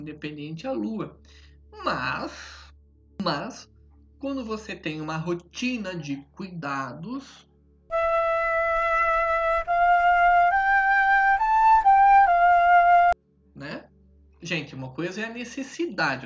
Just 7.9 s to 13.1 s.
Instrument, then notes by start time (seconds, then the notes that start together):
flute
7.90 E5
9.67 F5
10.50 G5
11.39 A5
11.84 G5
12.26 F5